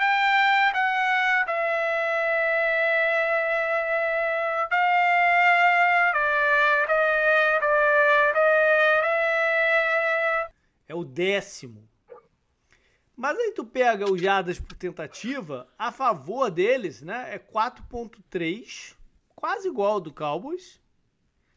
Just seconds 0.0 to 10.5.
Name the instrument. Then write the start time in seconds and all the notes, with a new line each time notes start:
trumpet
0.00 G5
0.73 F#5
1.47 E5
4.70 F5
6.13 D5
6.87 D#5
7.61 D5
8.34 D#5
9.02 E5